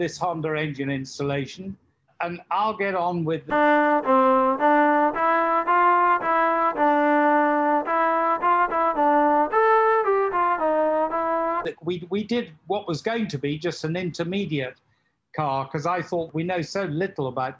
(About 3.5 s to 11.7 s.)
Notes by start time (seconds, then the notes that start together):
3.50 D4
4.04 C4
4.59 D4
5.14 E4
5.66 F4
6.21 E4
6.76 D4
7.86 E4
8.41 F4
8.70 E4
8.95 D4
9.51 A4
10.04 G4
10.32 F4
10.59 D#4
11.10 E4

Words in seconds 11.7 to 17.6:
it. We, we did what was going to be just an intermediate car because I thought we know so little about